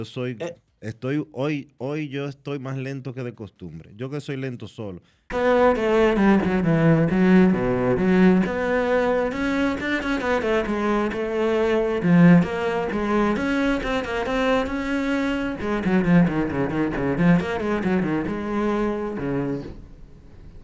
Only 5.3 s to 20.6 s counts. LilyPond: \new Staff \with { instrumentName = "cello" } { \time 4/4 \tempo 4 = 134 b4 a4 g8 fis8 e4 | fis4 b,4 fis4 b4~ | b4 cis'4 d'8 cis'8 b8 a8 | gis4 a2 f4 |
ais4 gis4 cis'4 c'8 ais8 | c'4 cis'2 gis8 fis8 | f8 dis8 cis8 dis8 cis8 f8 ais8 gis8 | fis8 dis8 gis2 cis4 | }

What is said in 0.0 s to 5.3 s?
soy... Eh. Estoy hoy, hoy yo estoy más lento que de costumbre. Yo que soy lento solo.